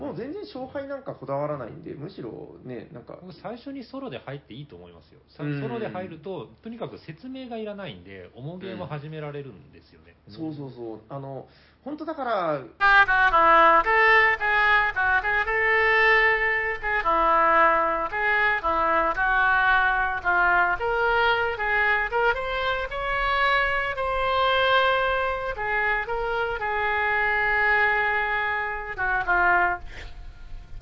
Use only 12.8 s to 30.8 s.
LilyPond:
\new Staff \with { instrumentName = "oboe" } { \time 4/4 \tempo 4 = 113 g'8 fis'8 e'4 a'4 gis'4 | fis'8 gis'8 a'2~ a'8 gis'8 | e'2 gis'4 e'4 | fis'2 f'4 ais'4~ |
ais'8 gis'4 ais'8 c''4 cis''4~ | cis''4 c''2. | gis'4 ais'4 gis'2~ | gis'2~ gis'8 fis'8 f'4 | }